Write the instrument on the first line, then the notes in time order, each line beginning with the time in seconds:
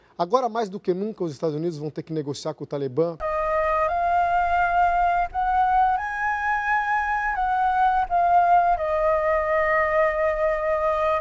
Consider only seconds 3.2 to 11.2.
flute
3.20 D#5
3.88 F5
5.32 F#5
5.97 G#5
7.35 F#5
8.09 F5
8.77 D#5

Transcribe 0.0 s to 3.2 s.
Agora, mais do que nunca, os Estados Unidos vão ter que negociar com o Talibã